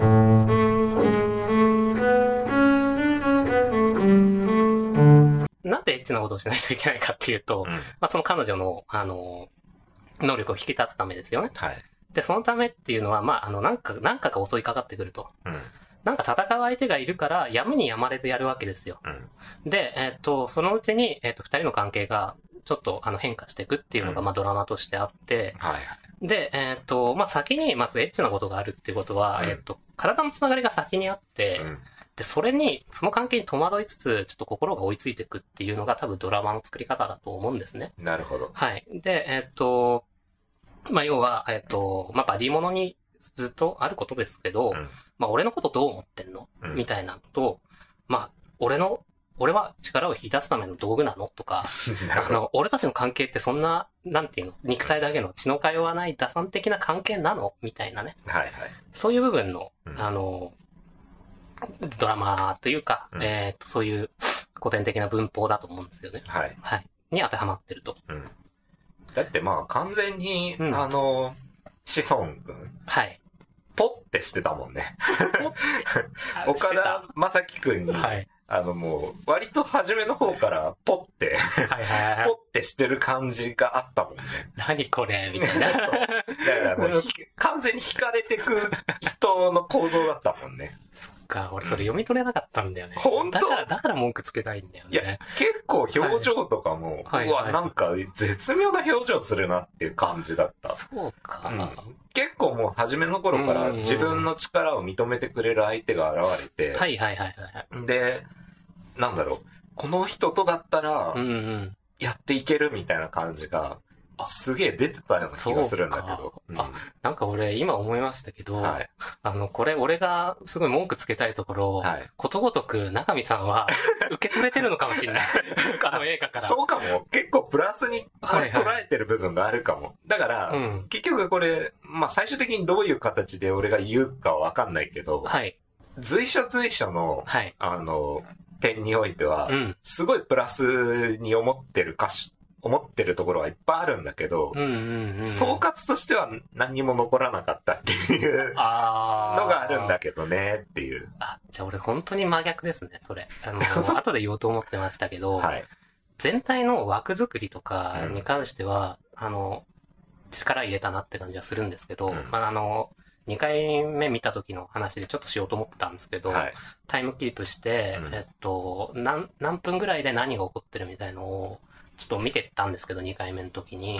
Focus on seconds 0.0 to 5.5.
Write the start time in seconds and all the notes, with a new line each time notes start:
0.00 A2
0.48 A3
1.03 G#3
1.47 A3
1.97 B3
2.49 C#4
2.97 D4
3.21 C#4
3.47 B3
3.71 A3
3.98 G3
4.46 A3
4.95 D3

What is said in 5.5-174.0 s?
なんでエッチなことをしないといけないかっていうと、うん。まあその彼女の、あの、能力を引き立つためですよね。はい。で、そのためっていうのは、まああの、なんか、なんかが襲いかかってくると。うん。なんか戦う相手がいるから、やむにやまれずやるわけですよ。うん。で、えっと、そのうちに、えっと、二人の関係が、ちょっと、あの、変化していくっていうのが、うんまあ、ドラマとしてあって、はい。で、えっと、まあ、先に、まず、エッチなことがあるっていうことは、うんえっと、体のつながりが先にあって、うん。で、それに、その関係に戸惑いつつ、ちょっと心が追いついていくっていうのが、多分ドラマの作り方だと思うんですね。なるほど。はい。で、えっと、まあ、要は、えっと、まあ、バディものにずっとあることですけど、うんまあ、俺のことどう思ってんの？うんみたいなのと、まあ、俺の、俺は力を引き出すための道具なの？とか。あの、俺たちの関係ってそんな、なんていうの、肉体だけの血の通わない打算的な関係なの？みたいなね。はいはい。そういう部分の、うんあの、ドラマというか、うんえっと、そういう古典的な文法だと思うんですよね。はい。はい。に当てはまってると。うん。だってまあ完全に、うんあの、子孫くん、はい。ポってしてたもんね。あ岡田正樹くんに、はい。あのもう、割と初めの方からポって、はいはいはい ポ。ってしてる感じがあったもんね。何これみたいな。そう。だからもうひ、完全に惹かれてく人の構造だったもんね。か、俺それ読み取れなかったんだよね。本当？だから、だから文句つけたいんだよいやね。、結構表情とかも、うわ、はいはいなんか絶妙な表情するなっていう感じだった。そうか。うん結構もう初めの頃からうん自分の力を認めてくれる相手が現れて、はいはいはいはい。で、なんだろう、この人とだったら。やっていけるみたいな感じが、すげえ出てたような気がするんだけど。そうかなんか俺今思いましたけど、うんはい。あの、これ俺がすごい文句つけたいところ、はい。ことごとく中見さんは受け取れてるのかもしれない。あの映画から。そうかも。結構プラスにはいはい捉えてる部分があるかも。だから、うん結局これ、まあ最終的にどういう形で俺が言うかはわかんないけど、はい。随所随所の、はい。あの、点においては、うん。すごいプラスに思ってる歌詞、思ってるところはいっぱいあるんだけど、うんうんうん。総括としては何にも残らなかったっていうのがあるんだけどねっていう。あ、じゃあ俺本当に真逆ですね、それ。あの、後で言おうと思ってましたけど、はい。全体の枠作りとかに関しては、あの、力入れたなって感じはするんですけど、うんまあ、あの、2回目見た時の話でちょっとしようと思ってたんですけど、はい。タイムキープして、うんえっと、何、何分ぐらいで何が起こってるみたいのを、ちょっと見てったんですけど、2回目の時に。